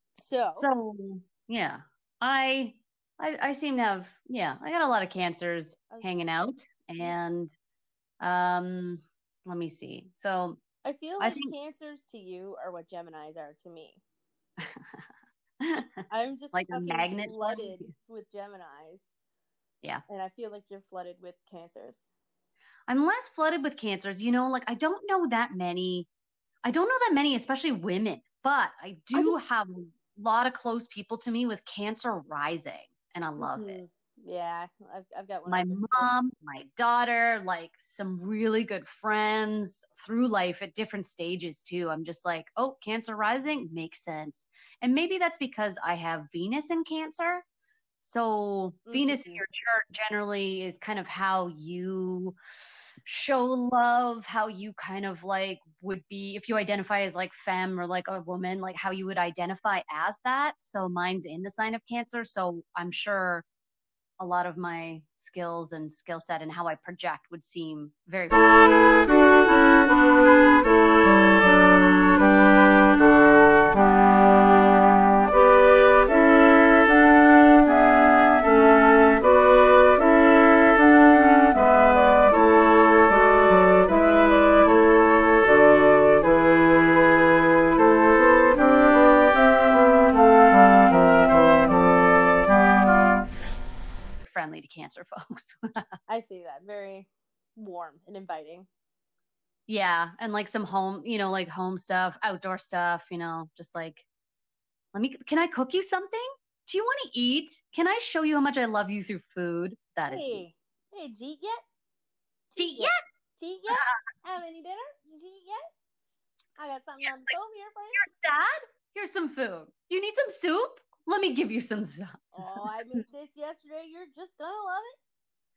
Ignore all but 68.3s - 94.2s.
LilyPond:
<<
  \new Staff \with { instrumentName = "flute" } { \time 4/4 \tempo 4 = 77 cis''8 b'8 a'4 b'4 cis''4 | d''8 cis''8 b'4 a'4 g'4~ | g'4 d''4 e''4 fis''4 | e''2 d''4 e''4 |
fis''4 e''8 d''8 cis''4 d''4 | e''8 d''8 cis''4 d''4 b'4~ | b'4 c''4 d''4 e''4 | f''4 e''4 d''2 | }
  \new Staff \with { instrumentName = "oboe" } { \time 4/4 a'8 gis'8 fis'4. gis'8 a'4~ | a'4 g'4 fis'4 d'4~ | d'4 b'4 a'2 | gis'4 a'4 b'4 a'4~ |
a'4 b'4 a'2 | b'4 a'2 gis'4~ | gis'4 a'4 g'2 | a'4 ais'8 c''8 a'4 g'8 f'8 | }
  \new Staff \with { instrumentName = "clarinet" } { \time 4/4 e'4 fis'8 e'8 d'4 e'4 | d'2. b4~ | b4 g'4 e'4 d'4 | b4 cis'4 fis'4 e'4 |
d'8 cis'8 b4 e'4 fis'4 | e'2 fis'4 e'4~ | e'2 d'4 c'4~ | c'2. b4 | }
  \new Staff \with { instrumentName = "bassoon" } { \time 4/4 a4 d'8 cis'8 b4 a8 g8 | fis4 g4 d4 g4~ | g4 b4 cis'4 d'4~ | d'4 a4 b4 cis'4 |
d'4 gis4 a4 gis8 fis8 | gis4 a4 d4 e4~ | e4 a8 b8 c'8 b8 c'8 b8 | a8 g8 f8 e8 f4 g4 | }
>>